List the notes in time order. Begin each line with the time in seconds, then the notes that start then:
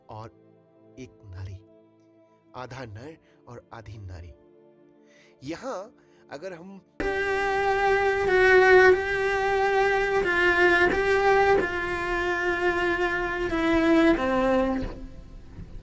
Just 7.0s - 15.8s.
7.00 G4
8.28 F#4
8.93 G4
10.23 F4
10.92 G4
11.60 F4
13.50 E4
14.17 C4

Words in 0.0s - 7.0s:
और एक नारी। आधा नर और आधी नारी। यहाँ अगर हम